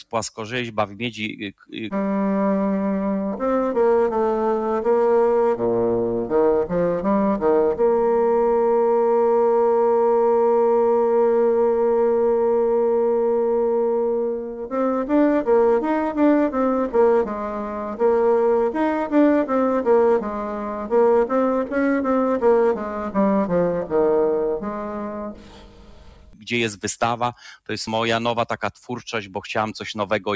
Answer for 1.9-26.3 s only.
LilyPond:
\new Staff \with { instrumentName = "bassoon" } { \time 4/4 \tempo 4 = 82 g2 c'8 ais8 a4 | ais4 ais,4 dis8 f8 g8 dis8 | ais1~ | ais1~ |
ais4. c'8 d'8 ais8 dis'8 d'8 | c'8 ais8 gis4 ais4 dis'8 d'8 | c'8 ais8 gis4 ais8 c'8 cis'8 c'8 | ais8 gis8 g8 f8 dis4 gis4 | }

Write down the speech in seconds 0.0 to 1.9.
płaskorzeźba w miedzi, y,